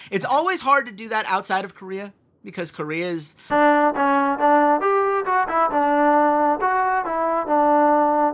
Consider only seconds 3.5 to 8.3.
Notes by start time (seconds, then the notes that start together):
3.50 D4
3.96 C#4
4.38 D4
4.80 G4
5.25 F#4
5.48 E4
5.71 D4
6.61 F#4
7.05 E4
7.46 D4